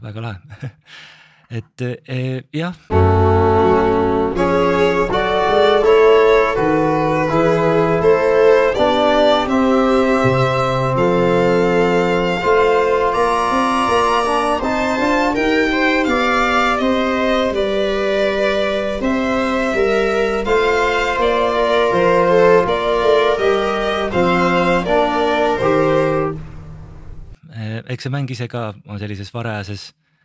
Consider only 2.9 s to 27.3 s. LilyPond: <<
  \new Staff \with { instrumentName = "violin" } { \time 4/4 \tempo 4 = 82 fis'2 cis''4 d''4 | cis''4 b'2 c''4 | d''4 e''2 f''4~ | f''2 ais''2 |
a''4 g''4 f''4 dis''4 | d''2 e''2 | f''4 d''4 c''4 d''4 | dis''4 f''4 d''4 c''4 | }
  \new Staff \with { instrumentName = "viola" } { \time 4/4 cis'2 gis'4 a'4~ | a'2 gis'4 a'4 | g'2. a'4~ | a'4 c''4 d''2 |
c''4 ais'8 c''8 d''4 c''4 | b'2 c''4 ais'4 | c''4. ais'4 a'8 ais'4~ | ais'4 c''4 ais'2 | }
  \new Staff \with { instrumentName = "trombone" } { \time 4/4 a2 cis'4 fis'4 | e'4 fis'4 e'2 | d'4 c'2.~ | c'4 f'2~ f'8 d'8 |
dis'8 f'8 g'2.~ | g'1 | f'1 | g'4 c'4 d'4 g'4 | }
  \new Staff \with { instrumentName = "tuba" } { \time 4/4 fis,4 fis4 f4 fis8 gis8 | a4 dis4 e4 a4 | b4 c'4 c4 f4~ | f4 a4 ais8 c'8 ais4 |
c'8 d'8 dis'4 b4 c'4 | g2 c'4 g4 | a4 ais4 f4 ais8 a8 | g4 f4 ais4 dis4 | }
>>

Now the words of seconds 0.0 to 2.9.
väga lahe et eh, jah,